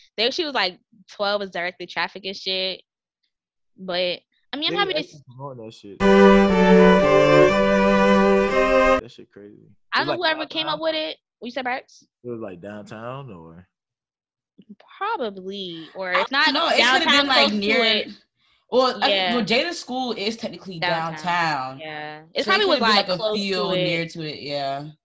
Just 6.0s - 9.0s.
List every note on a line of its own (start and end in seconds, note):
6.00 6.48 G3
6.00 6.48 G4
6.00 6.48 B4
6.00 8.51 D5
6.48 6.98 F#3
6.48 6.99 A4
6.48 6.76 A4
6.77 7.02 B4
6.99 7.48 D3
6.99 7.24 G4
6.99 7.50 C5
7.27 7.49 F#4
7.48 8.48 G3
7.48 8.99 G4
7.48 8.49 B4
8.49 8.99 C4
8.49 8.99 C5
8.49 8.99 D#5